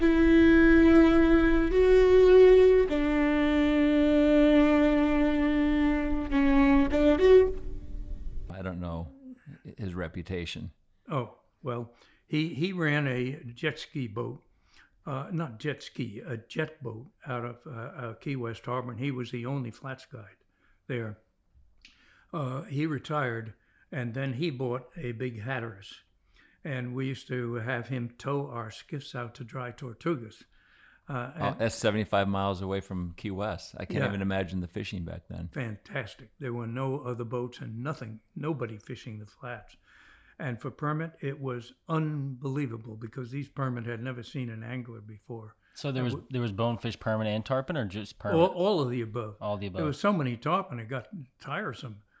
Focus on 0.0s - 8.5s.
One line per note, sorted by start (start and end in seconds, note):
0.00 1.71 E4
1.71 2.86 F#4
2.89 6.30 D4
6.30 6.88 C#4
6.91 7.18 D4
7.18 7.47 F#4